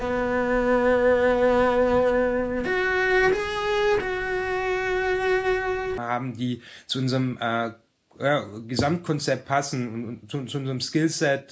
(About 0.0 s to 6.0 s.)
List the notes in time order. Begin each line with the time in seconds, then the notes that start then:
0.00 B3
2.64 F#4
3.32 G#4
4.00 F#4